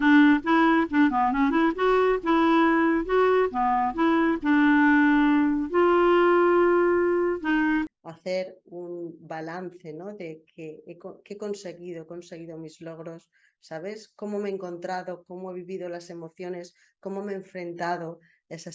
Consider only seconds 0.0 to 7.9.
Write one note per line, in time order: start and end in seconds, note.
0.00 0.40 D4
0.43 0.87 E4
0.90 1.10 D4
1.10 1.31 B3
1.31 1.50 C#4
1.50 1.72 E4
1.75 2.19 F#4
2.23 3.05 E4
3.05 3.49 F#4
3.50 3.94 B3
3.94 4.38 E4
4.42 5.70 D4
5.70 7.41 F4
7.41 7.84 D#4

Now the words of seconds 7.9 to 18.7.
hacer un balance, ¿no? De que he, conseguido, he conseguido mis logros, ¿sabes? Cómo me he encontrado, cómo he vivido las emociones, cómo me he enfrentado a esas